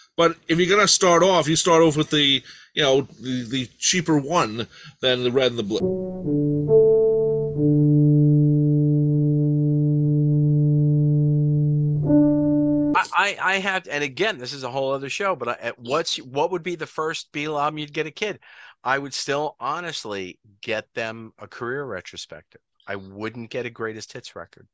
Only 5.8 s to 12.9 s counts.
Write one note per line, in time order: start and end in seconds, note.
5.80 6.24 F#3
6.24 6.67 D3
6.67 7.55 A3
7.55 12.03 D3
12.05 12.94 D4